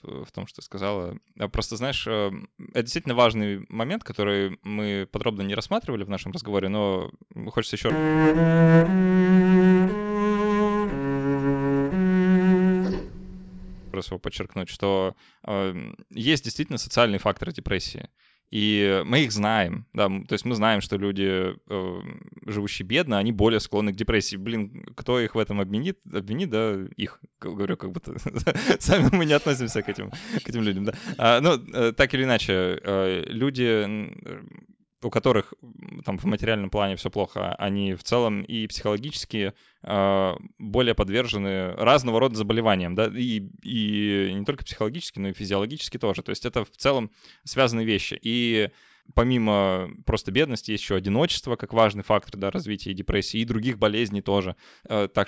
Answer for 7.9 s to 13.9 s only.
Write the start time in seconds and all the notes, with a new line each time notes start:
7.90 D#3
8.35 E3
8.86 F#3
9.87 G#3
10.90 C#3
11.90 F#3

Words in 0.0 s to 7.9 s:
в том, что ты сказала. А просто, знаешь, э, это действительно важный момент, который мы подробно не рассматривали в нашем разговоре, но хочется еще